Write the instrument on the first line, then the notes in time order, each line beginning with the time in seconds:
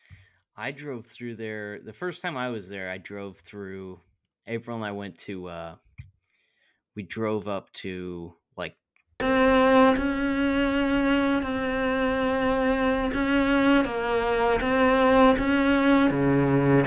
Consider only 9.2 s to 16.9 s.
cello
9.20 C4
9.97 C#4
11.42 C4
13.13 C#4
13.85 A#3
14.60 C4
15.38 C#4
16.10 C#3